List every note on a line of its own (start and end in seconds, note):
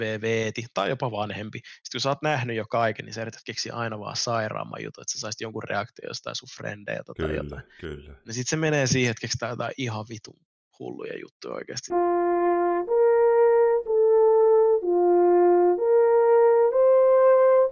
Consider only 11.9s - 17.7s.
11.90 12.87 F4
12.87 13.84 A#4
13.86 14.82 A4
14.82 15.78 F4
15.78 16.72 A#4
16.72 17.68 C5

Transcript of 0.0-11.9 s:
VV tai jopa vanhempi, sitten kun sä oot nähnyt jo kaiken, niin sä yrität keksiä aina vaan sairaamman jutun, että sä saisit jonkun reaktio jostain sun frendeiltä tai jotain. Kyllä. Ja sitten se menee siihen, että keksitään jotain ihan vitun hulluja juttuja oikeasti.